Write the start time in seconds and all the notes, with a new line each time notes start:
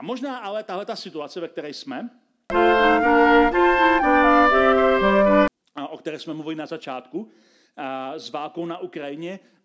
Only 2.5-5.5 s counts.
2.50 A3 F4 C5 F5
2.78 D#4
3.01 A#3 D4 A#4
3.50 F4 C5 A5
3.77 E4
3.99 B3 D4 D5 G5
4.23 F5
4.49 C4 G4 E5
4.76 C5
5.00 G3 D5
5.25 D4 B4